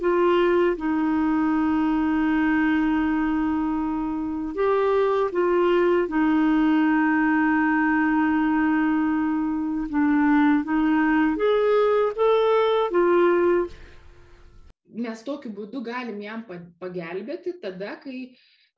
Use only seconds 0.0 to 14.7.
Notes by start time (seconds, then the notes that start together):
0.00 F4
0.76 D#4
4.54 G4
5.32 F4
6.08 D#4
9.89 D4
10.64 D#4
11.36 G#4
12.15 A4
12.90 F4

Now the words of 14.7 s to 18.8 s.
mes tokiu būdu galim jam pagelbėti tada, kai e,